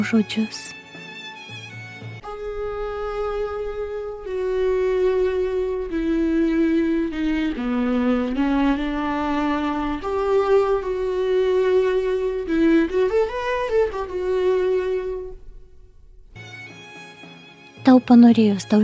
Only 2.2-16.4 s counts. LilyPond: \new Staff \with { instrumentName = "viola" } { \time 4/4 \tempo 4 = 146 gis'1~ | gis'4 fis'2.~ | fis'4 e'2. | dis'4 b2 cis'4 |
d'2. g'4~ | g'4 fis'2.~ | fis'4 e'4 fis'8 a'8 b'4 | a'8 g'8 fis'2. | }